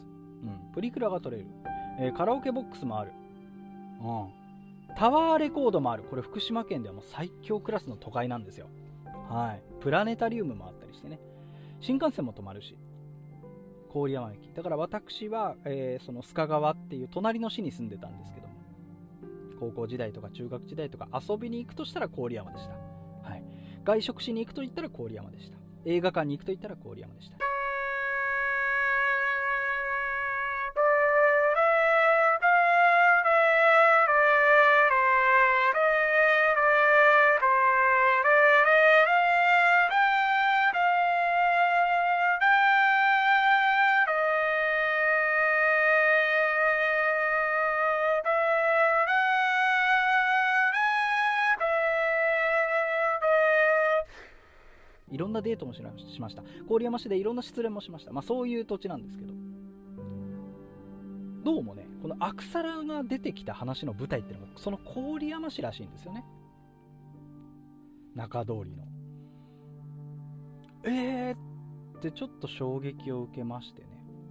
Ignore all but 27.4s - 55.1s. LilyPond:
\new Staff \with { instrumentName = "trumpet" } { \time 4/4 \tempo 4 = 72 cis''1 | d''4 e''4 f''4 e''4 | d''4 c''4 dis''4 d''4 | c''4 d''8 dis''8 f''4 g''4 |
f''2 g''2 | dis''1~ | dis''4 e''4 fis''2 | gis''4 e''2 dis''4 | }